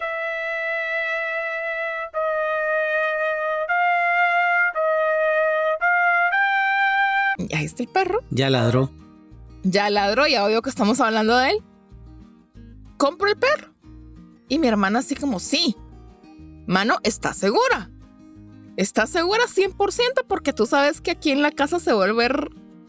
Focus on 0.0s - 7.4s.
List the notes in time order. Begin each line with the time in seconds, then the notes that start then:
0.00 E5
2.13 D#5
3.68 F5
4.74 D#5
5.80 F5
6.31 G5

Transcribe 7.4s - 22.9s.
ahí está el perro. Ya ladró. Ya ladró, ya obvio que estamos hablando de él. Compro el perro. Y mi hermana así como, sí. Mano, ¿estás segura? ¿Estás segura 100% porque tú sabes que aquí en la casa se vuelve